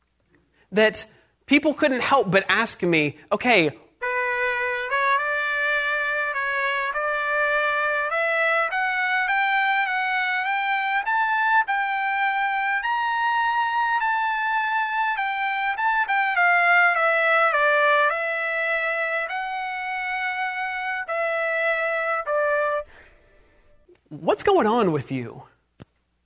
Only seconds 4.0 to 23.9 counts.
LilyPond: \new Staff \with { instrumentName = "trumpet" } { \time 4/4 \tempo 4 = 102 b'4. cis''8 d''2 | cis''4 d''2 e''4 | fis''4 g''4 fis''4 g''4 | a''4 g''2 ais''4~ |
ais''4 a''2 g''4 | a''8 g''8 f''4 e''4 d''4 | e''2 fis''2~ | fis''4 e''2 d''4 | }